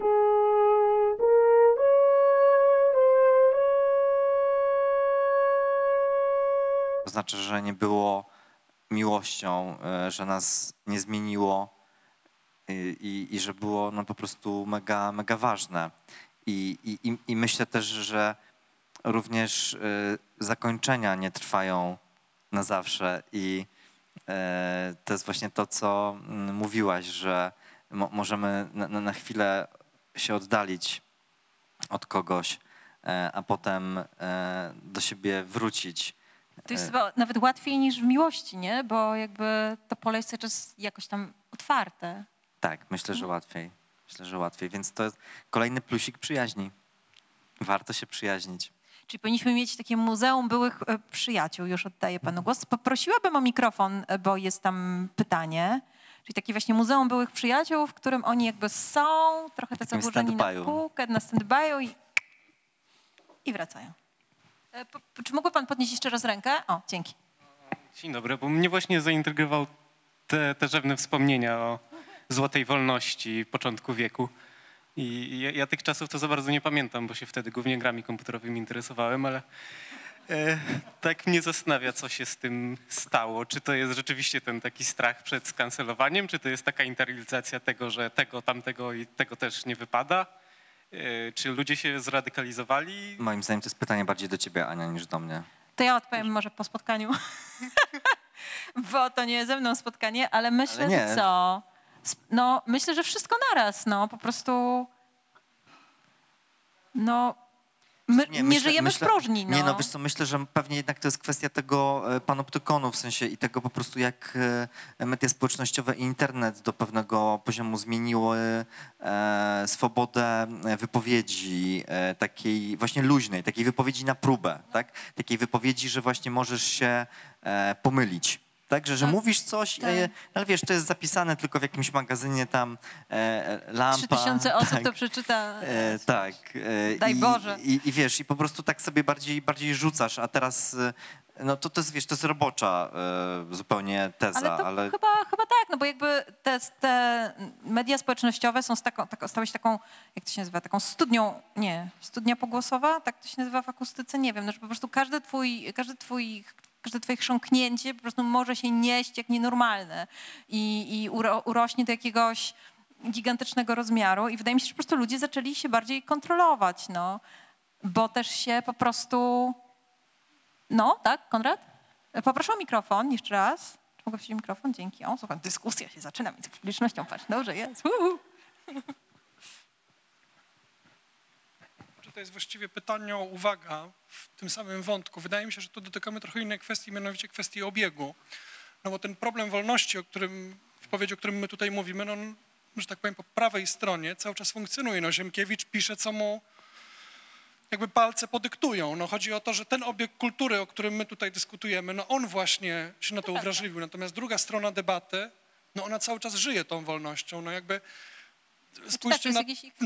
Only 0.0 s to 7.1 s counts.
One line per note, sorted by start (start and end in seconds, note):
0.00 1.18 G#4
1.19 1.76 A#4
1.76 2.94 C#5
2.94 3.52 C5
3.52 7.05 C#5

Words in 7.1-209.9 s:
oznacza, że nie było miłością, y, że nas nie zmieniło i, i że było no, po prostu mega, mega ważne. I, i- I myślę też, że również y, zakończenia nie trwają na zawsze i e, to jest właśnie to, co mm, mówiłaś, że mo- możemy na, na, chwilę się oddalić od kogoś, e, a potem do siebie wrócić. To jest chyba nawet łatwiej niż w miłości, nie? Bo jakby to pole jest cały czas jakoś tam otwarte. Tak, myślę, że łatwiej. Myślę, że łatwiej. Więc to jest kolejny plusik przyjaźni. Warto się przyjaźnić. Czyli powinniśmy mieć takie muzeum byłych e, przyjaciół. Już oddaję panu głos. Poprosiłabym o mikrofon, e, bo jest tam pytanie. Czyli takie właśnie muzeum byłych przyjaciół, w którym oni jakby są, trochę tacy włożeni na półkę, na stand-by'u i, i wracają. E, po- po- Czy mógłby pan podnieść jeszcze raz rękę? O, dzięki. Dzień dobry, bo mnie właśnie zaintrygował te, te rzewne wspomnienia o złotej wolności początku wieku. I ja, ja tych czasów to za bardzo nie pamiętam, bo się wtedy głównie grami komputerowymi interesowałem, ale e, tak mnie zastanawia, co się z tym stało. Czy to jest rzeczywiście ten taki strach przed skancelowaniem, czy to jest taka internalizacja tego, że tego, tamtego i tego też nie wypada? E, czy ludzie się zradykalizowali? Moim zdaniem to jest pytanie bardziej do ciebie, Ania, niż do mnie. To ja odpowiem może po spotkaniu. Bo to nie ze mną spotkanie, ale myślę, Ale nie. że co? No, myślę, że wszystko naraz, no, po prostu... No, my nie, myślę- żyjemy myślę- w próżni, no. Nie, no wiesz co, myślę, że pewnie jednak to jest kwestia tego e, panoptykonu, w sensie i tego po prostu jak e, media społecznościowe i internet do pewnego poziomu zmieniły e, swobodę e, wypowiedzi, e, takiej właśnie luźnej, takiej wypowiedzi na próbę, tak? Takiej wypowiedzi, że właśnie możesz się e, pomylić. Tak, że, Tak. mówisz coś, Tak. e, ale wiesz, to jest zapisane tylko w jakimś magazynie tam e, lampa. Trzy tysiące osób tak. to przeczyta. E, tak. E, Daj i, Boże. I, I wiesz, i po prostu tak sobie bardziej, bardziej rzucasz, a teraz, e, no to, to jest, wiesz, to jest robocza e, zupełnie teza, Ale to ale... chyba, chyba tak, no bo jakby te, te media społecznościowe są z taką, taką, stały się taką, jak to się nazywa, taką studnią, nie, studnia pogłosowa, tak to się nazywa w akustyce, nie wiem, no, że po prostu każdy twój, każdy twój, każde twoje chrząknięcie po prostu może się nieść jak nienormalne i, i uro, urośnie do jakiegoś gigantycznego rozmiaru i wydaje mi się, że po prostu ludzie zaczęli się bardziej kontrolować, no, bo też się po prostu no, tak, Konrad? Poproszę o mikrofon jeszcze raz. Mogę wziąć mikrofon? Dzięki. O, słuchaj, dyskusja się zaczyna między publicznością. Patrz, dobrze jest. Uhu. Czy to jest właściwie pytanie o uwaga w tym samym wątku? Wydaje mi się, że tu dotykamy trochę innej kwestii, mianowicie kwestii obiegu. No bo ten problem wolności, o którym, w powiedzi, o którym my tutaj mówimy, no, on, że tak powiem, po prawej stronie cały czas funkcjonuje. No, Ziemkiewicz pisze, co mu jakby palce podyktują. No, chodzi o to, że ten obieg kultury, o którym my tutaj dyskutujemy, no on właśnie się na to uwrażliwił. Natomiast druga strona debaty, no ona cały czas żyje tą wolnością. No jakby spójrzcie jest na,